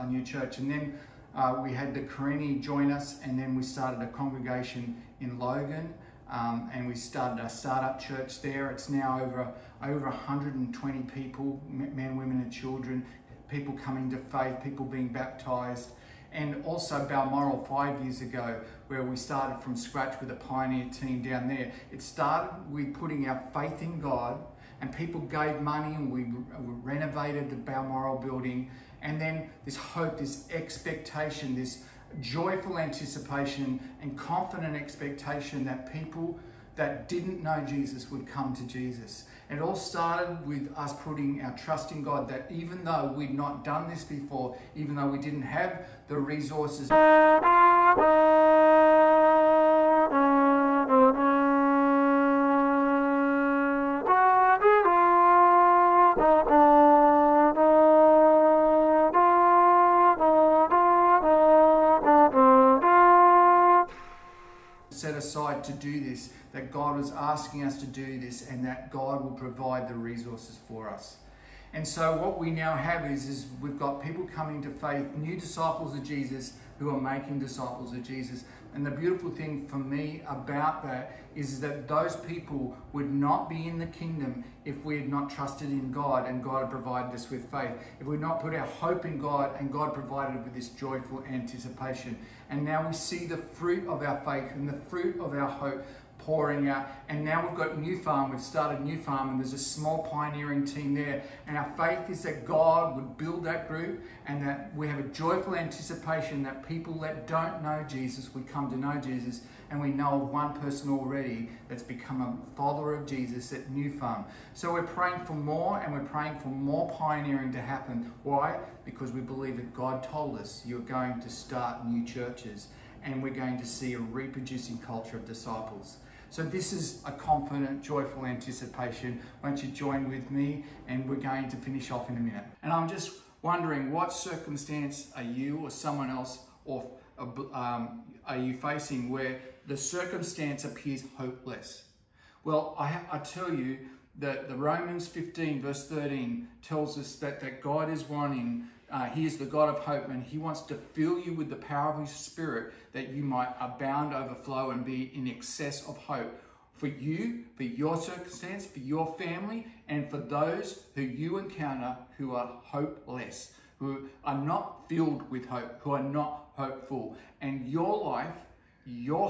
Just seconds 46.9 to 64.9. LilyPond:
\new Staff \with { instrumentName = "trombone" } { \time 4/4 \tempo 4 = 113 dis'4 f'4 dis'2~ | dis'2 cis'4. c'8 | cis'1~ | cis'4. fis'4 gis'8 f'4~ |
f'4. dis'8 d'2 | dis'2. f'4~ | f'4 dis'4 f'4 dis'4~ | dis'8 d'8 c'4 f'2 | }